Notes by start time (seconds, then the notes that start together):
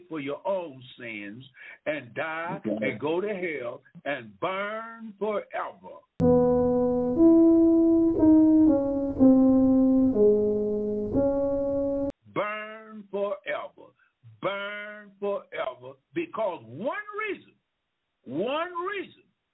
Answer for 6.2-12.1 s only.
6.20 B3
7.16 E4
8.18 D#4
8.66 C#4
9.18 C4
10.13 G#3
11.14 C#4